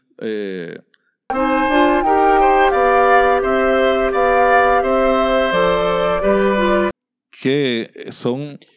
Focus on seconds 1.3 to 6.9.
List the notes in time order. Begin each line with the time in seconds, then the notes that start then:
1.30 C4 D#4 C5 G#5
1.69 D4 F4
2.01 D#4 G4 A#4 G5
2.40 C5
2.70 B3 D5 F5
3.41 C4 C5 E5
4.12 B3 D5 F5
4.82 C4 C5 E5
5.51 F3 A4 D5
6.21 G3 G4 B4
6.56 F4